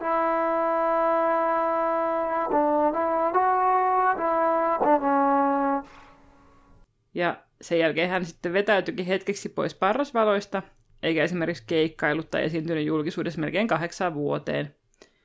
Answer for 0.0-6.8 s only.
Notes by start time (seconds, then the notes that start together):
0.00 E4
2.51 D4
2.93 E4
3.33 F#4
4.17 E4
4.84 D4
5.00 C#4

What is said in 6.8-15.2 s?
Ja sen jälkeen hän sitten vetäytyikin hetkeksi pois parrasvaloista, eikä esimerkiksi keikkailut tai esiintynyt julkisuudessa melkein kahdeksaan vuoteen.